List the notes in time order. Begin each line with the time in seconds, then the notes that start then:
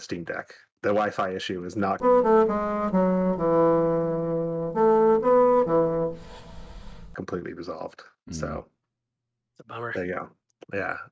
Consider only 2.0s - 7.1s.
2.00 B3
2.22 A3
2.47 G#3
2.91 F#3
3.36 E3
4.74 A3
5.21 B3
5.65 E3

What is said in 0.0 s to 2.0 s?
Steam Deck. The Wi Fi issue is not